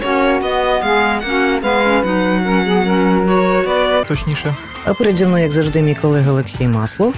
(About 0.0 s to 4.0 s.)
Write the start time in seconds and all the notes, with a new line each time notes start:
0.00 A#3 C#4 F#4 C#5
0.41 B3 D#5
0.82 G#3 G#4 F5
1.19 A#3 C#4 F#5
1.27 F#4
1.61 G#3 B3 B4 F5
1.84 C#4
2.02 F#3 D#4 F#5
2.44 C#4 A#4
2.64 B3 G#4
2.84 C#4 A#4
3.23 F#4 C#5
3.64 B3 B4 D5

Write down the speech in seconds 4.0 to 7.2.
точніше. А переді мною, як завжди, мій колега Олексій Маслов.